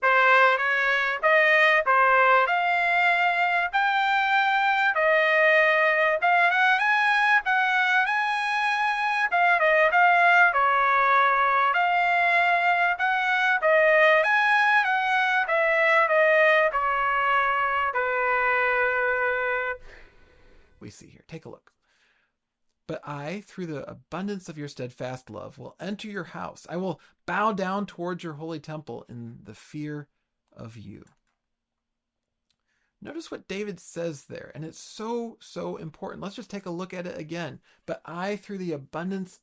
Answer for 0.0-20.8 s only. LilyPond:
\new Staff \with { instrumentName = "trumpet" } { \time 4/4 \tempo 4 = 97 c''4 cis''4 dis''4 c''4 | f''2 g''2 | dis''2 f''8 fis''8 gis''4 | fis''4 gis''2 f''8 dis''8 |
f''4 cis''2 f''4~ | f''4 fis''4 dis''4 gis''4 | fis''4 e''4 dis''4 cis''4~ | cis''4 b'2. | }